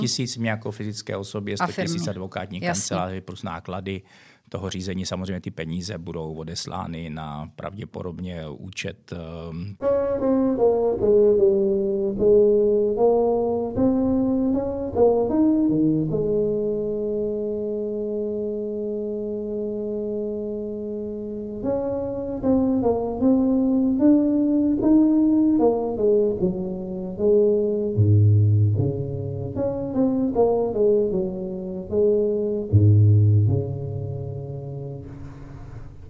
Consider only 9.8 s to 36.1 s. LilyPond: \new Staff \with { instrumentName = "tuba" } { \time 4/4 \tempo 4 = 76 cis'8 c'8 ais8 gis8 g4 gis4 | ais4 c'4 cis'8 ais8 dis'8 dis8 | gis1~ | gis2. cis'4 |
c'8 ais8 c'4 d'4 dis'4 | ais8 gis8 fis4 gis4 gis,4 | cis4 cis'8 c'8 ais8 gis8 fis4 | gis4 gis,4 cis2 | }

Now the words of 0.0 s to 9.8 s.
200 tisíc mě jako fyzické osobě, 100 tisíc advokátní kanceláři plus náklady toho řízení. Samozřejmě ty peníze budou odeslány na pravděpodobně účet um,